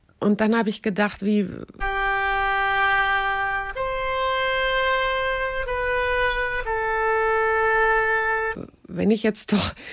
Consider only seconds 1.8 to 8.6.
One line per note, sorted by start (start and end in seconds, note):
1.80 3.73 G4
3.75 5.66 C5
5.66 6.63 B4
6.65 8.55 A4